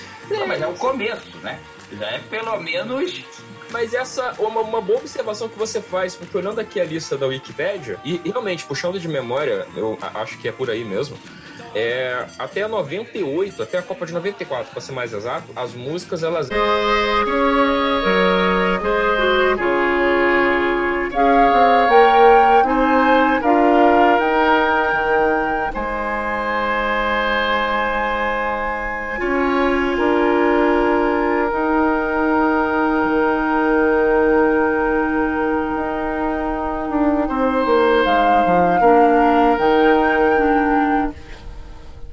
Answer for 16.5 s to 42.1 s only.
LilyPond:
<<
  \new Staff \with { instrumentName = "flute" } { \time 4/4 \tempo 4 = 78 dis''4 cis''8 dis''2~ dis''8 | cis''2 f''4 g''4 | gis''4 f''4 g''2 | gis''1~ |
gis''2.~ gis''8 g''8~ | g''1~ | g''1 | f''2 g''2 | }
  \new Staff \with { instrumentName = "oboe" } { \time 4/4 c''4 cis''2 c''4 | gis'2 cis''2 | c''4 ais'2. | c''1~ |
c''8 cis''4 ais'2~ ais'8~ | ais'1~ | ais'2. c''4~ | c''4 ais'2. | }
  \new Staff \with { instrumentName = "clarinet" } { \time 4/4 gis'2 ais'4 gis'8 fis'8 | f'2 gis'4 ais'4 | dis'4 f'4 dis'2~ | dis'1~ |
dis'8 f'2. dis'8~ | dis'1~ | dis'1~ | dis'4 d'4 dis'4 d'4 | }
  \new Staff \with { instrumentName = "bassoon" } { \time 4/4 gis4 cis'4 fis4 gis4 | cis2 cis'8 c'8 ais4 | c'4 d'4 dis'4 dis4 | gis1~ |
gis8 cis'4 d'2 dis'8~ | dis'4. dis2~ dis8~ | dis4 dis'4. d'8 c'8 ais8 | gis8 f8 ais4 dis2 | }
>>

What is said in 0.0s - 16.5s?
Não, mas é o começo, né? Já é pelo menos Mas essa uma, uma boa observação que você faz, porque olhando aqui a lista da Wikipédia, e realmente, puxando de memória, eu acho que é por aí mesmo. É, até 98, até a Copa de 94, para ser mais exato, as músicas elas